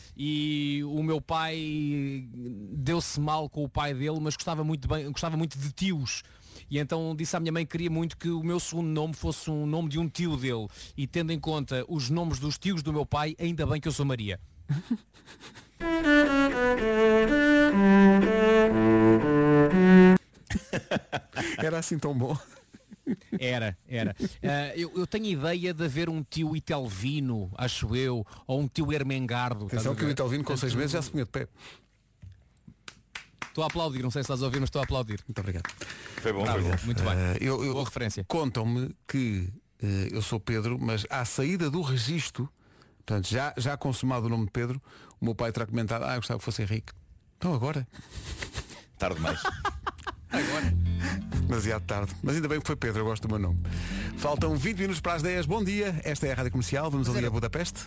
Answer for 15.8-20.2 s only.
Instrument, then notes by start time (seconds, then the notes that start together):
cello
15.80 E4
16.04 D4
16.26 C#4
16.53 B3
16.79 A3
17.28 D4
17.72 G3
18.24 A3
18.71 A2
19.22 D3
19.72 F#3